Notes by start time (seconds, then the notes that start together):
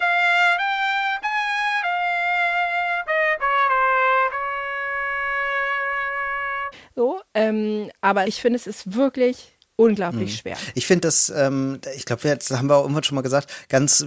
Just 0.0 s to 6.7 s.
0.00 F5
0.58 G5
1.22 G#5
1.83 F5
3.06 D#5
3.40 C#5
3.68 C5
4.31 C#5